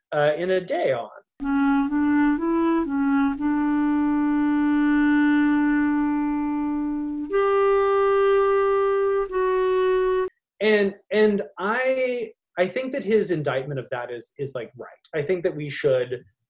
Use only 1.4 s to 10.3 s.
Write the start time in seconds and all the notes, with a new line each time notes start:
1.40 C#4
1.88 D4
2.37 E4
2.85 C#4
3.37 D4
7.30 G4
9.29 F#4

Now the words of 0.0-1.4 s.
uh, in a day on